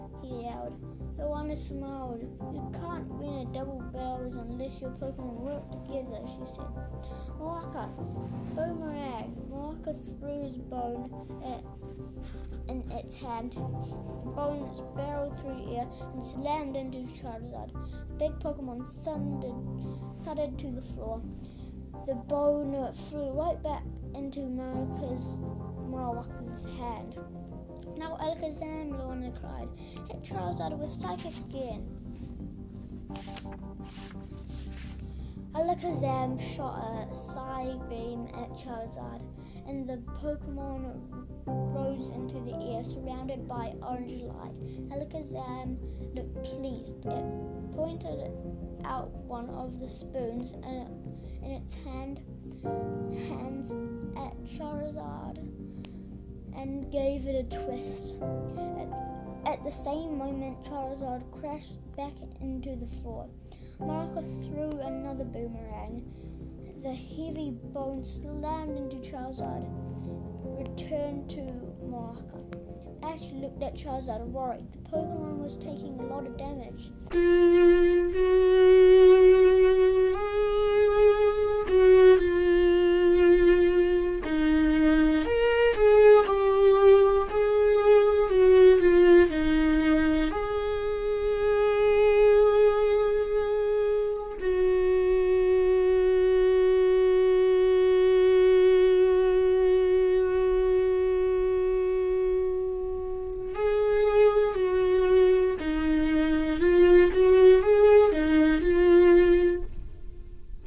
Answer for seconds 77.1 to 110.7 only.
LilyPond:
\new Staff \with { instrumentName = "viola" } { \time 4/4 \tempo 4 = 59 f'4 fis'2 gis'4~ | gis'8 fis'8 f'2 dis'4 | ais'8 gis'8 g'4 gis'4 fis'8 f'8 | dis'4 gis'2.~ |
gis'4 fis'2.~ | fis'1~ | fis'2 gis'4 fis'4 | dis'4 f'8 fis'8 gis'8 dis'8 f'4 | }